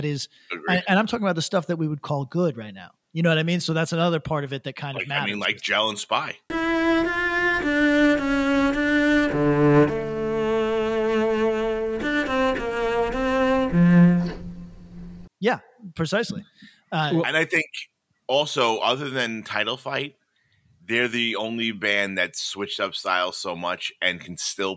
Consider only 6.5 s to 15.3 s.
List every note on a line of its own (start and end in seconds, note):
6.50 7.05 E4
7.05 7.61 F4
7.62 8.18 D4
8.18 8.74 C#4
8.74 9.30 D4
9.32 9.88 D3
9.88 12.00 A3
12.02 12.26 D4
12.26 12.55 C4
12.58 13.12 A#3
13.12 13.69 C4
13.71 14.28 F3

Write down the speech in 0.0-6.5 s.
is, and, and I'm talking about the stuff that we would call good right now. You know what I mean? So that's another part of it that kind Like, of matters. I mean, like Gel and Spy.